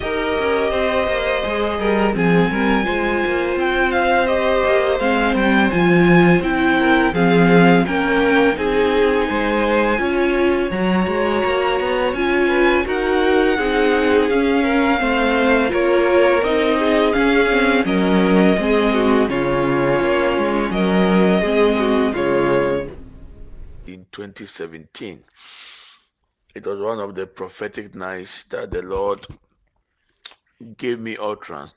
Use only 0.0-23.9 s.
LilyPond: <<
  \new Staff \with { instrumentName = "violin" } { \time 4/4 \tempo 4 = 84 dis''2. gis''4~ | gis''4 g''8 f''8 dis''4 f''8 g''8 | gis''4 g''4 f''4 g''4 | gis''2. ais''4~ |
ais''4 gis''4 fis''2 | f''2 cis''4 dis''4 | f''4 dis''2 cis''4~ | cis''4 dis''2 cis''4 | }
  \new Staff \with { instrumentName = "violin" } { \time 4/4 ais'4 c''4. ais'8 gis'8 ais'8 | c''1~ | c''4. ais'8 gis'4 ais'4 | gis'4 c''4 cis''2~ |
cis''4. b'8 ais'4 gis'4~ | gis'8 ais'8 c''4 ais'4. gis'8~ | gis'4 ais'4 gis'8 fis'8 f'4~ | f'4 ais'4 gis'8 fis'8 f'4 | }
  \new Staff \with { instrumentName = "viola" } { \time 4/4 g'2 gis'4 c'4 | f'2 g'4 c'4 | f'4 e'4 c'4 cis'4 | dis'2 f'4 fis'4~ |
fis'4 f'4 fis'4 dis'4 | cis'4 c'4 f'4 dis'4 | cis'8 c'8 cis'4 c'4 cis'4~ | cis'2 c'4 gis4 | }
  \new Staff \with { instrumentName = "cello" } { \time 4/4 dis'8 cis'8 c'8 ais8 gis8 g8 f8 g8 | gis8 ais8 c'4. ais8 gis8 g8 | f4 c'4 f4 ais4 | c'4 gis4 cis'4 fis8 gis8 |
ais8 b8 cis'4 dis'4 c'4 | cis'4 a4 ais4 c'4 | cis'4 fis4 gis4 cis4 | ais8 gis8 fis4 gis4 cis4 | }
>>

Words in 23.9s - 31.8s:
in 2017. It was one of the prophetic nights that the Lord gave me utterance